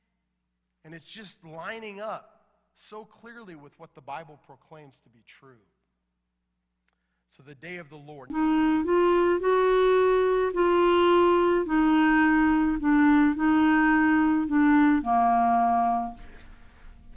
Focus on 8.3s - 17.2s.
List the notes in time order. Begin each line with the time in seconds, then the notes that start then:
8.30 D#4
8.84 F4
9.40 F#4
10.53 F4
11.65 D#4
12.79 D4
13.35 D#4
14.47 D4
15.02 A#3